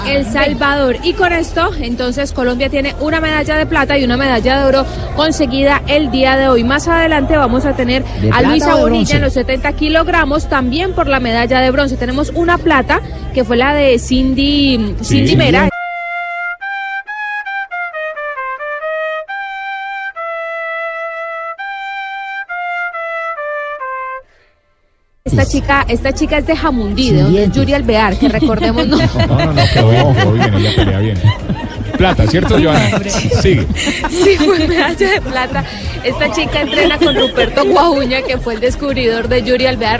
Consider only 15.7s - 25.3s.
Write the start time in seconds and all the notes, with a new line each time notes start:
15.70 F5
16.60 G5
17.06 G#5
17.45 G5
17.70 F5
17.92 D#5
18.15 D5
18.36 C5
18.58 D5
18.80 D#5
19.27 G5
20.15 E5
21.57 G5
22.48 F5
22.92 E5
23.36 D5
23.79 C5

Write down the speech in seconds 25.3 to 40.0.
Esta chica, esta chica es de Jamundí, de donde es dientes. Yuri Alvear, que recordemos, ¿no? No, no, no, quedó bien, quedó bien, ella pelea bien. plata, ¿cierto, Joana? Sigue. Sí, fue medalla de plata. Esta chica entrena con Ruperto Guajuña, que fue el descubridor de Yuri Alvear.